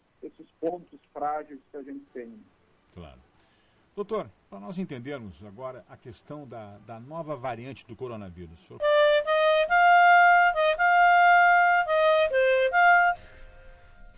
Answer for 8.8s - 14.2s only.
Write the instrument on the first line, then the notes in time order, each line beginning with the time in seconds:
clarinet
8.80 D5
9.24 D#5
9.68 F5
10.54 D#5
10.77 F5
11.86 D#5
12.30 C5
12.71 F5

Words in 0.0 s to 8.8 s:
desses pontos frágeis que a gente tem. Claro. Doutor, para nós entendermos agora a questão da, da nova variante do coronavírus, o senhor